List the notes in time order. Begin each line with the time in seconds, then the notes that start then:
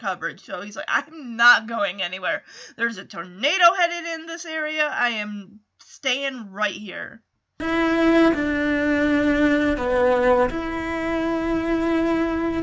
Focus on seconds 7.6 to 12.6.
7.60 E4
8.34 D4
9.77 B3
10.49 E4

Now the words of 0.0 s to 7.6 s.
coverage. So he's like, I'm not going anywhere. There's a tornado headed in this area. I am staying right here.